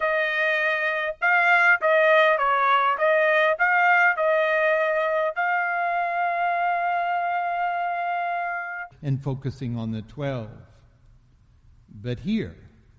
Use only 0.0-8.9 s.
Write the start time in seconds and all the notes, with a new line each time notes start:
0.00 D#5
1.21 F5
1.81 D#5
2.38 C#5
2.97 D#5
3.58 F5
4.16 D#5
5.35 F5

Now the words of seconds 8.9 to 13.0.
and focusing on the twelve. But here,